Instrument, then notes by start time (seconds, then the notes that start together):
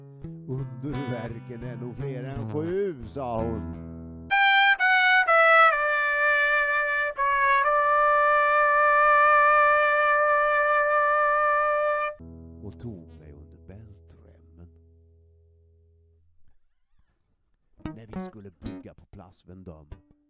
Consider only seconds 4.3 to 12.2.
trumpet
4.30 G5
4.78 F#5
5.26 E5
5.71 D5
7.16 C#5
7.63 D5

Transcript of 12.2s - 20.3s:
och tog mig under bältremmen. När vi skulle bygga på Place Vendôme